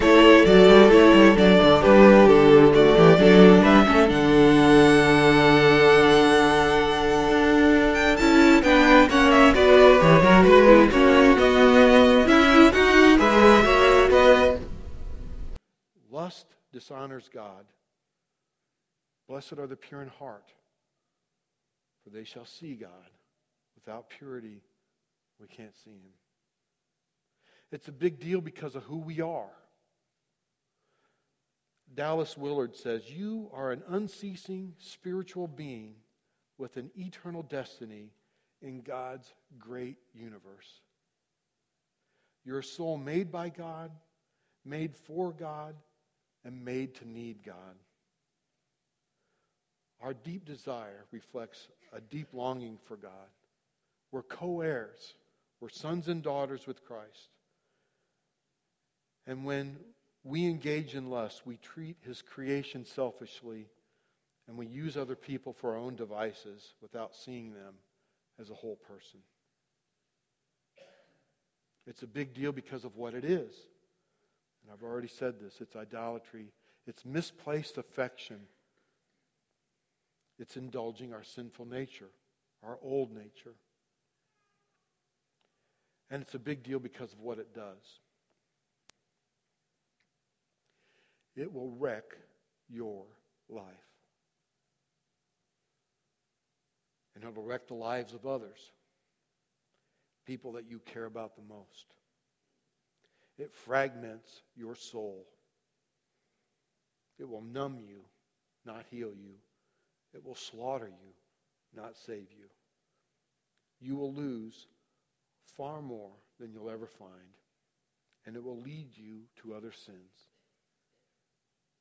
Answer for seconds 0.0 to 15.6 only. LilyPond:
<<
  \new Staff \with { instrumentName = "violin" } { \time 4/4 \tempo 4 = 132 cis''4 d''4 cis''4 d''4 | b'4 a'4 d''2 | e''4 fis''2.~ | fis''1~ |
fis''4. g''8 a''4 g''4 | fis''8 e''8 d''4 cis''4 b'4 | cis''4 dis''2 e''4 | fis''4 e''2 dis''4 | }
  \new Staff \with { instrumentName = "violin" } { \time 4/4 a'1 | g'2 fis'8 g'8 a'4 | b'8 a'2.~ a'8~ | a'1~ |
a'2. b'4 | cis''4 b'4. ais'8 b'8 b8 | fis'2. e'4 | fis'4 b'4 cis''4 b'4 | }
  \new Staff \with { instrumentName = "viola" } { \time 4/4 e'4 fis'4 e'4 d'4~ | d'2 a4 d'4~ | d'8 cis'8 d'2.~ | d'1~ |
d'2 e'4 d'4 | cis'4 fis'4 g'8 fis'4 e'8 | cis'4 b2 e'4 | dis'4 gis'4 fis'2 | }
  \new Staff \with { instrumentName = "cello" } { \time 4/4 a4 fis8 g8 a8 g8 fis8 d8 | g4 d4. e8 fis4 | g8 a8 d2.~ | d1 |
d'2 cis'4 b4 | ais4 b4 e8 fis8 gis4 | ais4 b2 cis'4 | dis'4 gis4 ais4 b4 | }
>>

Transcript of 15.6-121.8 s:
Lust dishonors God. Blessed are the pure in heart, for they shall see God. Without purity, we can't see Him. It's a big deal because of who we are. Dallas Willard says, You are an unceasing spiritual being with an eternal destiny in God's great universe. You're a soul made by God, made for God, and made to need God. Our deep desire reflects a deep longing for God. We're co heirs, we're sons and daughters with Christ. And when we engage in lust, we treat his creation selfishly, and we use other people for our own devices without seeing them as a whole person. It's a big deal because of what it is. And I've already said this it's idolatry, it's misplaced affection, it's indulging our sinful nature, our old nature. And it's a big deal because of what it does. It will wreck your life. And it'll wreck the lives of others people that you care about the most. It fragments your soul. It will numb you, not heal you. It will slaughter you, not save you. You will lose far more than you'll ever find, and it will lead you to other sins.